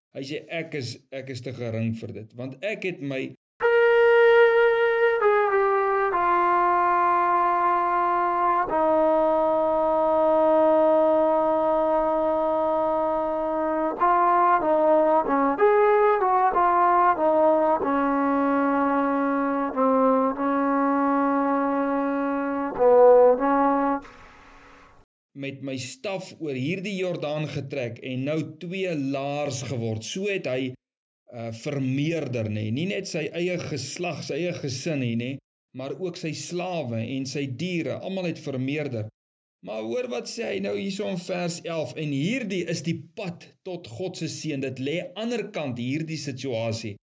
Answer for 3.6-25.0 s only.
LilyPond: \new Staff \with { instrumentName = "trombone" } { \time 4/4 \tempo 4 = 94 ais'2~ ais'8 gis'8 g'4 | f'1 | dis'1~ | dis'1~ |
dis'16 f'4 dis'4 cis'8 gis'4 fis'16~ | fis'16 f'4 dis'4 cis'4.~ cis'16~ | cis'4~ cis'16 c'4 cis'4.~ cis'16~ | cis'2 b4 cis'4 | }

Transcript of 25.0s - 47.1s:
met my staf oor hierdie Jordaan getrek en nou twee laars geword. So het hy uh vermeerder nê, nie net sy eie geslag, sy eie gesin nie, nê, maar ook sy slawe en sy diere, almal het vermeerder. Maar hoor wat sê hy nou hierso in vers 11 en hierdie is die pad tot God se seën. Dit lê ander kant hierdie situasie.